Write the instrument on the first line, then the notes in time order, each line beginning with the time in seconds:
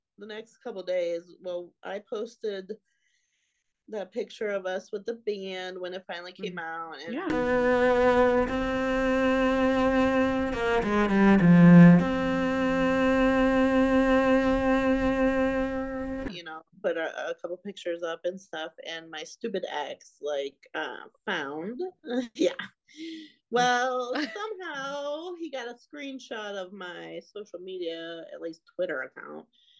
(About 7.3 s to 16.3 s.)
cello
7.30 B3
8.48 C4
10.53 A#3
10.83 G#3
11.09 G3
11.41 F3
11.99 C4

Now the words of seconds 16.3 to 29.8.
Yeah. you know put a, a couple pictures up and stuff and my stupid ex like uh found yeah well somehow he got a screenshot of my social media at least twitter account